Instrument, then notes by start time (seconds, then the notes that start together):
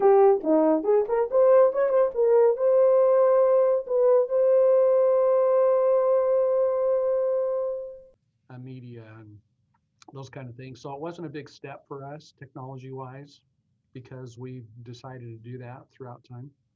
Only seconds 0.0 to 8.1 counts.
horn
0.00 G4
0.43 D#4
0.83 G#4
1.08 A#4
1.30 C5
1.73 C#5
1.89 C5
2.14 A#4
2.57 C5
3.86 B4
4.29 C5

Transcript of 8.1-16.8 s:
uh, media and those kind of things. So it wasn't a big step for us technology wise because we've decided to do that throughout time.